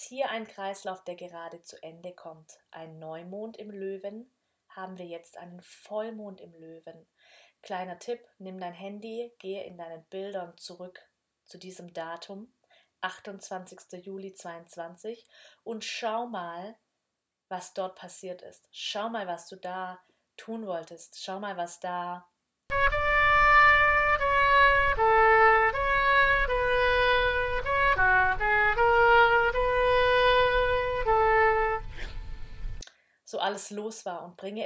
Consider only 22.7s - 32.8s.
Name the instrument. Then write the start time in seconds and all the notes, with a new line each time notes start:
oboe
22.70 C#5
22.91 D5
24.19 C#5
24.97 A4
25.73 C#5
26.48 B4
27.65 C#5
27.96 F#4
28.39 G#4
28.76 A#4
29.53 B4
31.05 A4